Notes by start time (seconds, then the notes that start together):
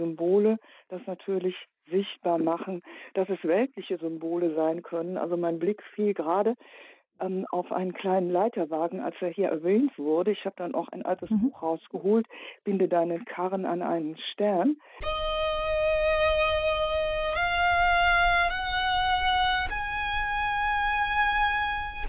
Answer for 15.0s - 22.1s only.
15.02 D#5
17.35 F5
18.50 F#5
19.70 G#5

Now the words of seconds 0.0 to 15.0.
Symbole das natürlich sichtbar machen, dass es weltliche Symbole sein können. Also mein Blick fiel gerade ähm, auf einen kleinen Leiterwagen, als er hier erwähnt wurde. Ich habe dann auch ein altes mhm. Buch rausgeholt, binde deinen Karren an einen Stern.